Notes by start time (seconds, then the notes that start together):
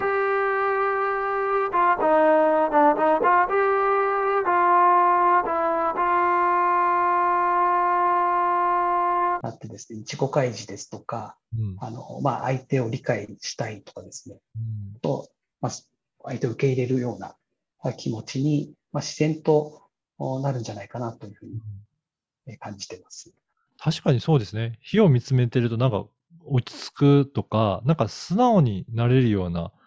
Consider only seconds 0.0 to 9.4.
0.00 G4
1.72 F4
2.01 D#4
2.71 D4
2.96 D#4
3.23 F4
3.49 G4
4.45 F4
5.45 E4
5.96 F4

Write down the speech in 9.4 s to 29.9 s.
なってですね、自己開示ですとか、うん。あの、まあ、相手を理解したいとかですね、うんと、まあ、相手を受け入れるようなまあ気持ちに、まあ、自然とおなるんじゃないかなというふうにえー感じています。確かにそうですね。火を見つめてるとなんか落ち着くとか、なんか素直になれるような